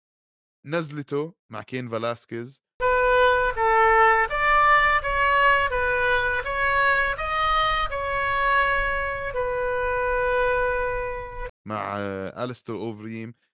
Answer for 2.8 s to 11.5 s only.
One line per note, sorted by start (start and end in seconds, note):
2.80 3.52 B4
3.55 4.28 A4
4.29 5.01 D5
5.02 5.70 C#5
5.70 6.42 B4
6.44 7.16 C#5
7.17 7.89 D#5
7.90 9.34 C#5
9.34 11.49 B4